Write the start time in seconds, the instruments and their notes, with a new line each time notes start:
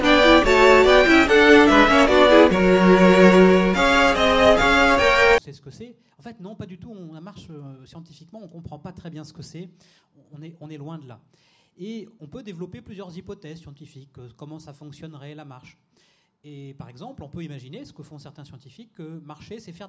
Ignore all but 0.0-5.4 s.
0.00 cello B3, viola D4, violin D5 G5
0.23 viola E4
0.43 cello A3, viola F#4, violin C#5 A5
0.84 cello B3, violin D5 G5
1.05 cello C#4, viola E4, violin E5
1.27 cello D4, viola D4, violin A4 F#5
1.66 cello G#3, violin B4 E5
1.87 cello A#3, viola C#4, violin C#5
2.06 cello B3, viola D4, violin F#4 D5
2.29 viola E4, violin G#4
2.49 cello F#3, viola F#4, violin A#4 C#5
3.73 cello C#4, viola G#4, violin C#5 F5
4.14 cello C4, violin D#5
4.57 cello C#4, violin C#5 F5
4.98 cello A#3, viola A#4, violin G5